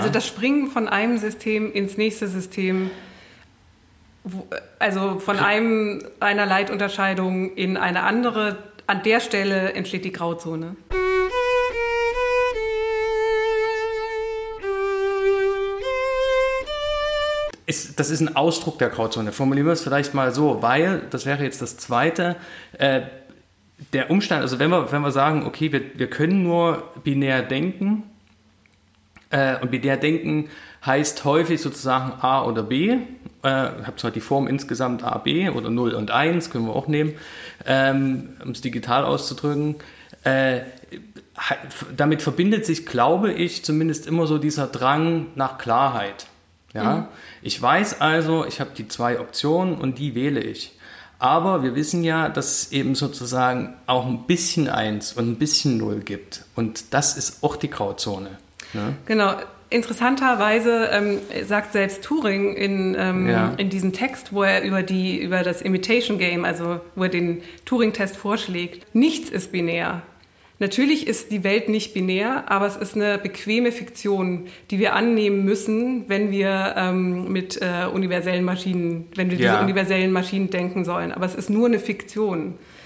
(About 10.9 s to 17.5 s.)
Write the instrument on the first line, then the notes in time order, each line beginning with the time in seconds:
violin
10.91 F#4
11.30 B4
11.71 A#4
12.13 B4
12.53 A4
14.61 G4
15.81 C5
16.66 D5